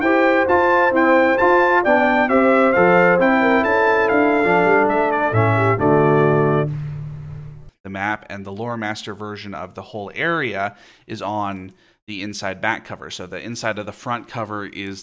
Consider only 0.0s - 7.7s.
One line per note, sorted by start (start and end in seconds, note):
0.00 0.45 E4
0.00 0.48 G4
0.00 1.83 C5
0.00 0.46 G5
0.48 0.92 F4
0.48 0.91 F4
0.48 0.93 A5
0.91 1.36 C4
0.91 1.37 E4
0.91 1.37 G5
1.37 1.85 F4
1.37 1.82 A5
1.83 2.28 B3
1.83 2.28 D4
1.83 2.28 D5
1.83 2.28 G5
2.28 2.73 C4
2.28 2.74 G4
2.28 3.41 C5
2.28 2.72 E5
2.72 3.19 F3
2.72 3.19 A4
2.72 3.17 F5
3.19 3.64 C4
3.19 4.43 E4
3.19 3.64 G5
3.41 3.61 A#4
3.61 4.09 C#4
3.61 5.53 A4
3.61 4.08 A5
4.08 4.44 D4
4.08 4.87 F5
4.43 4.65 F3
4.43 5.33 D4
4.65 4.87 G3
4.87 5.31 A3
4.87 5.11 E5
5.11 5.33 D5
5.31 5.77 A2
5.31 5.77 C#4
5.31 5.78 E5
5.55 5.78 G4
5.77 6.69 D3
5.77 6.67 A3
5.77 6.68 F#4
5.77 6.69 D5